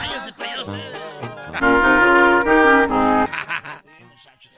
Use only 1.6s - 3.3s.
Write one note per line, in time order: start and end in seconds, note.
1.60 1.80 A#2
1.60 1.80 C#4
1.60 2.45 F4
1.60 2.88 A#4
1.81 2.00 C3
1.81 2.00 D#4
2.00 2.42 C#3
2.00 2.42 F4
2.45 2.87 D#3
2.45 2.63 D#4
2.45 2.87 G4
2.63 2.84 C#4
2.87 3.26 G#2
2.87 3.26 C4
2.87 3.26 D#4
2.87 3.26 G#4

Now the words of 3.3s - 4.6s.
Sí, muchachos,